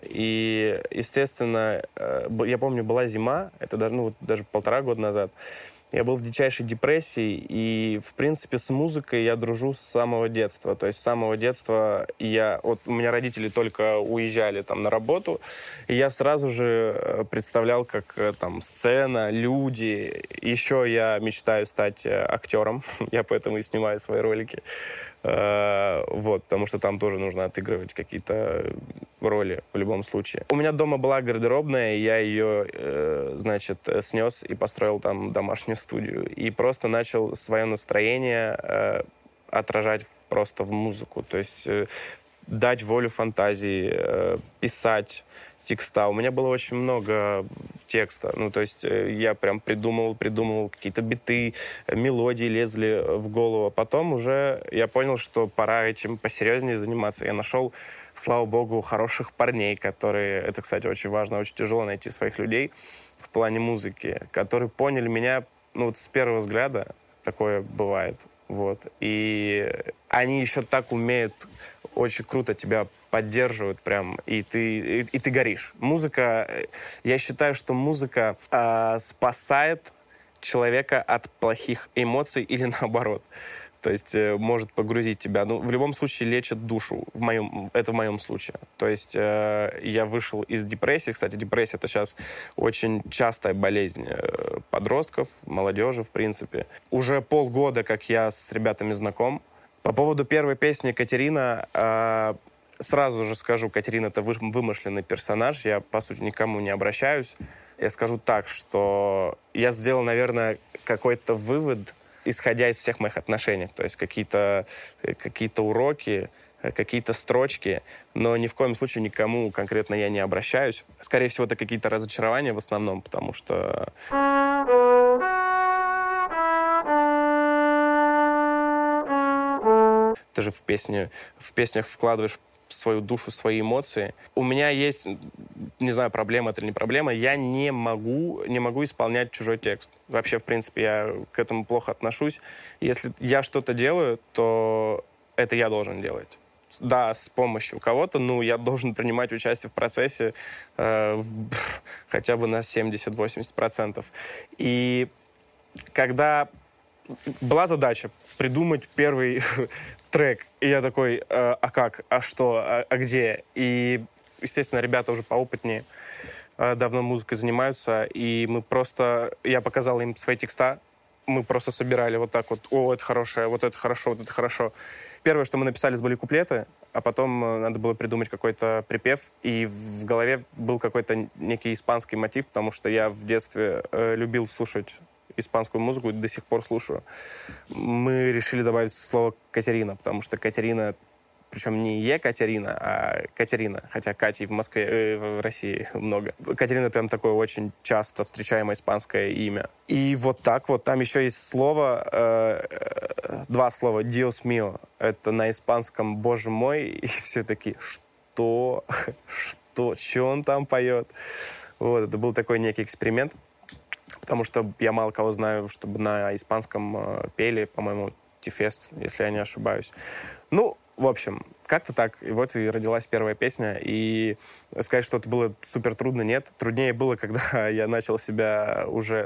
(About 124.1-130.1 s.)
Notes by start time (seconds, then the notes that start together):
124.11 C#4
124.66 B3
125.20 F#4
126.30 E4
126.85 D4
129.06 C#4
129.62 A3